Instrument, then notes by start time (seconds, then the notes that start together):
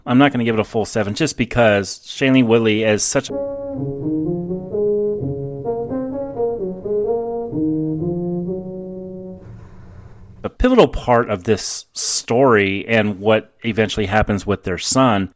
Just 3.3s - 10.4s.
tuba
3.30 C#4
3.77 C#3
4.02 D#3
4.25 F3
4.48 F#3
4.71 G#3
5.20 C#3
5.64 A#3
5.89 C4
6.11 C#4
6.35 A#3
6.58 F#3
6.83 G#3
7.04 A#3
7.52 D#3
8.00 F3
8.45 F#3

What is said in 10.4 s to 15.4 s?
a pivotal part of this story and what eventually happens with their son.